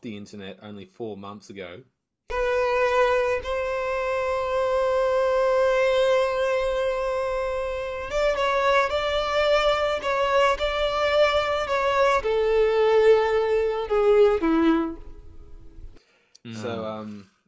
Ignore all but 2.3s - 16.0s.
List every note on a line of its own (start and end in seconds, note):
2.30 3.40 B4
3.43 8.10 C5
8.10 8.36 D5
8.36 8.89 C#5
8.89 9.99 D5
10.02 10.57 C#5
10.58 11.67 D5
11.67 12.22 C#5
12.23 13.88 A4
13.88 14.41 G#4
14.41 14.96 E4